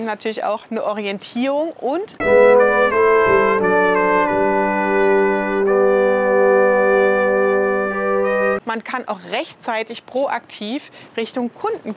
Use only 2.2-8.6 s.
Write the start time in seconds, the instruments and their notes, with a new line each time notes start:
2.20 tuba G#3, trombone B3, horn B4, trumpet E5
2.59 trumpet D5
2.89 tuba A3, trombone E4, horn A4, trumpet C5
3.26 tuba G3
3.58 tuba F#3, trombone D4, trumpet D5
3.95 trumpet C5
4.26 tuba G3, horn G4, trumpet B4
5.66 trombone B3, trumpet D5
7.89 trombone G4, horn B4
8.23 trumpet D#5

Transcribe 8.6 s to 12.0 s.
man kann auch rechtzeitig proaktiv Richtung Kunden